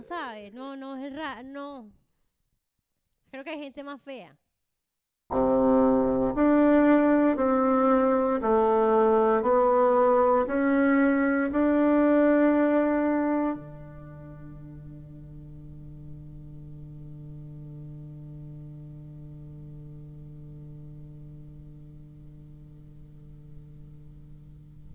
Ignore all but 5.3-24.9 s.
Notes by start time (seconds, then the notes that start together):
5.30 C3
6.35 D4
7.36 C4
8.42 A3
9.42 B3
10.47 C#4
11.51 D4
13.55 D3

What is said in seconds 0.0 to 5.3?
¿sabes? No, no, es raro, no. Creo que hay gente más fea.